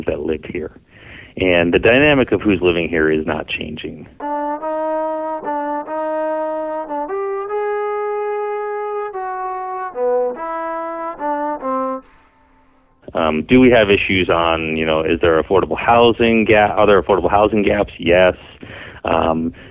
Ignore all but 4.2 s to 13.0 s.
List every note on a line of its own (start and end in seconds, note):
4.20 4.60 D4
4.60 5.43 D#4
5.44 5.85 D4
5.86 6.87 D#4
6.87 7.08 D4
7.08 7.48 G4
7.48 9.13 G#4
9.13 9.93 F#4
9.93 10.34 B3
10.35 11.17 E4
11.18 11.59 D4
11.60 12.02 C4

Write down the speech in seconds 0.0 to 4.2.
that live here, and the dynamic of who's living here is not changing.